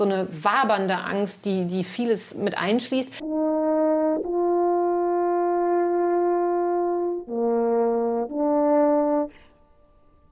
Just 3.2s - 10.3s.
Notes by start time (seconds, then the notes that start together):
3.20 D#4
4.24 F4
7.27 A#3
8.28 D4